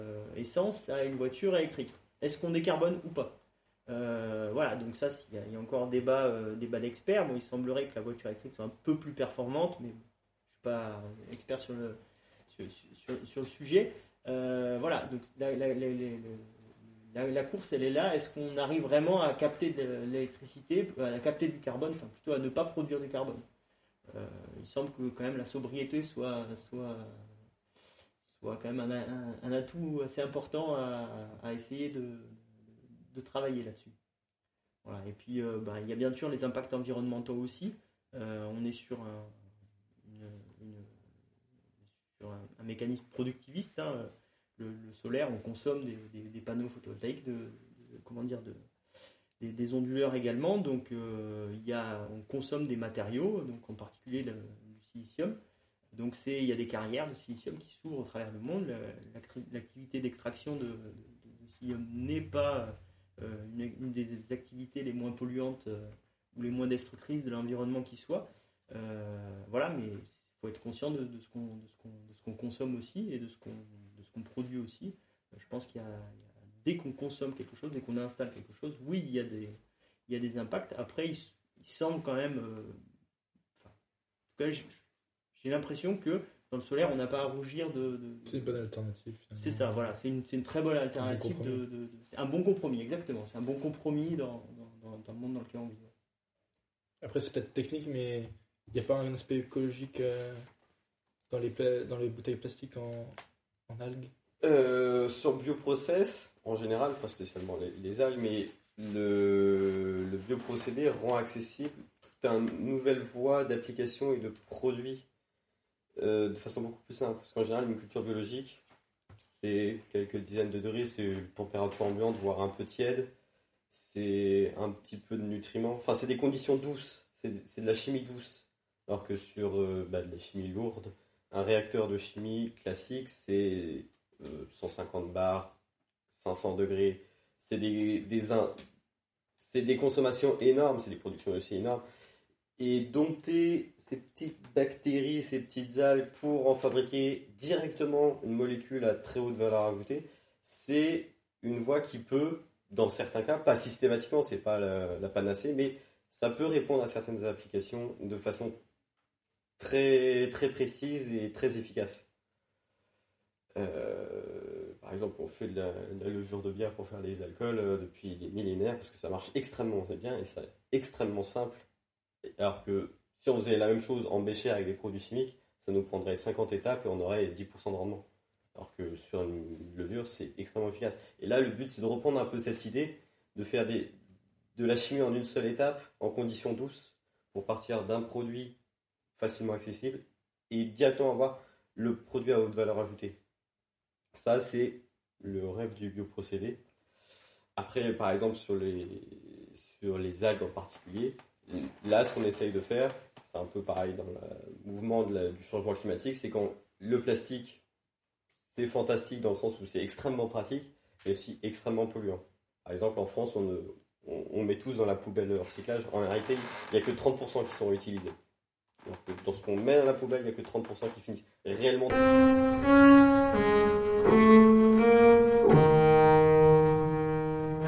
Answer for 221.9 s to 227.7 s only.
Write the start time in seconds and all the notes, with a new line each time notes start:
221.90 C4
222.62 C#4
223.33 G#3
224.09 A3
224.78 A#3
225.52 D#3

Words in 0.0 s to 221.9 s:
essence à une voiture électrique. Est-ce qu'on décarbone ou pas? Voilà, donc ça, il y, a encore débat, débat d'experts. Bon, il semblerait que la voiture électrique soit un peu plus performante, mais je ne suis pas expert sur le, sujet. voilà, donc course, elle est là. Est-ce qu'on arrive vraiment à capter de l'électricité, à capter du carbone, enfin plutôt à ne pas produire du carbone? Euh, Il semble que quand même la sobriété soit, soit, soit quand même un, atout assez important à, essayer de, travailler là-dessus. Voilà. Et puis, euh, bah, il y a bien sûr les impacts environnementaux aussi. Euh, on est sur un, sur un, mécanisme productiviste. Hein le, solaire, on consomme des, panneaux photovoltaïques, comment dire, de, des, onduleurs également. Donc, euh, il y a, on consomme des matériaux, donc en particulier le, silicium. Donc, il y a des carrières de silicium qui s'ouvrent au travers du monde. L'activité d'extraction de, silicium n'est pas euh, une, des activités les moins polluantes euh, ou les moins destructrices de l'environnement qui soit. voilà, mais il faut être conscient de, ce qu'on consomme aussi et de ce qu'on qu'on produit aussi. Euh, je pense qu'il y, a, dès qu'on consomme quelque chose, dès qu'on installe quelque chose, oui, il y a des, il y a des impacts. Après, il, semble quand même. Euh, en tout cas, j'ai l'impression que dans le solaire, on n'a pas à rougir de. c'est une bonne alternative. C'est ça, voilà. C'est une, une, très bonne alternative. Un bon, de, un bon compromis, exactement. C'est un bon compromis dans, dans, dans, le monde dans lequel on vit. Après, c'est peut-être technique, mais il n'y a pas un aspect écologique euh, dans, les dans les bouteilles plastiques en, algues euh, Sur bioprocess, en général, pas spécialement les, algues, mais le, le, bioprocédé rend accessible toute une nouvelle voie d'application et de produits euh, de façon beaucoup plus simple. Parce qu'en général, une culture biologique, c'est quelques dizaines de degrés, c'est une température ambiante, voire un peu tiède. C'est un petit peu de nutriments. Enfin, c'est des conditions douces. C'est de la chimie douce. Alors que sur euh, bah, de la chimie lourde, un réacteur de chimie classique, c'est 150 euh, bars, 500 degrés. C'est des, consommations énormes, c'est des productions aussi énormes. Et dompter ces petites bactéries, ces petites algues pour en fabriquer directement une molécule à très haute valeur ajoutée, c'est une voie qui peut, dans certains cas, pas systématiquement, c'est pas la panacée, mais ça peut répondre à certaines applications de façon très, très précise et très efficace. Euh, par exemple, on fait de la, levure de bière pour faire des alcools euh, depuis des millénaires parce que ça marche extrêmement bien et c'est extrêmement simple. Alors que si on faisait la même chose en bécher avec des produits chimiques, ça nous prendrait 50 étapes et on aurait 10% de rendement. Alors que sur une levure, c'est extrêmement efficace. Et là, le but, c'est de reprendre un peu cette idée, de faire des, de la chimie en une seule étape, en conditions douces, pour partir d'un produit facilement accessible et directement avoir le produit à haute valeur ajoutée. Ça, c'est le rêve du bioprocédé. Après, par exemple, sur les, sur les algues en particulier, là, ce qu'on essaye de faire, c'est un peu pareil dans le mouvement de du changement climatique, c'est quand le plastique, c'est fantastique dans le sens où c'est extrêmement pratique, mais aussi extrêmement polluant. Par exemple, en France, on, on met tous dans la poubelle recyclage. En réalité, il n'y a que 30% qui sont réutilisés. Dans ce qu'on met dans la poubelle, il n'y a que 30% qui finissent réellement